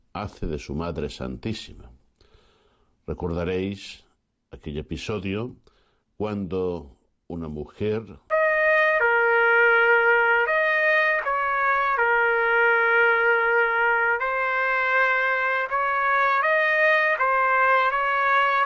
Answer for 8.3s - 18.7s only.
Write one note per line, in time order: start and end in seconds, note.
8.30 9.00 D#5
9.00 10.46 A#4
10.46 11.20 D#5
11.25 11.97 C#5
11.97 14.20 A#4
14.20 15.68 C5
15.70 16.42 C#5
16.42 17.16 D#5
17.19 17.91 C5
17.91 18.65 C#5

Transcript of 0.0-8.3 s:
hace de su Madre Santísima. Recordaréis aquel episodio cuando una mujer